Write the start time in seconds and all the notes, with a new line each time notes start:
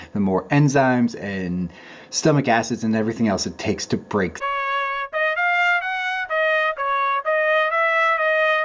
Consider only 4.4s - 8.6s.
4.40 C#5
5.12 D#5
5.36 F5
5.81 F#5
6.29 D#5
6.76 C#5
7.25 D#5
7.70 E5
8.18 D#5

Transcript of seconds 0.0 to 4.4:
the more enzymes and stomach acids and everything else it takes to break